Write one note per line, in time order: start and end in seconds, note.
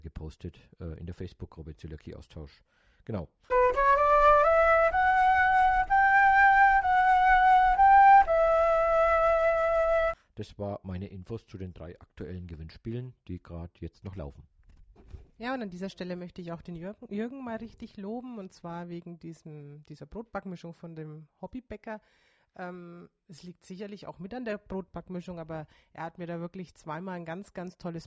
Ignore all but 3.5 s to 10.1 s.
3.50 3.74 B4
3.74 3.96 C#5
3.96 4.43 D5
4.43 4.90 E5
4.91 5.85 F#5
5.89 6.81 G5
6.81 7.76 F#5
7.76 8.24 G5
8.26 10.14 E5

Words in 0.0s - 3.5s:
gepostet, äh, in der Facebook-Gruppe Zöliakie-Austausch. Genau,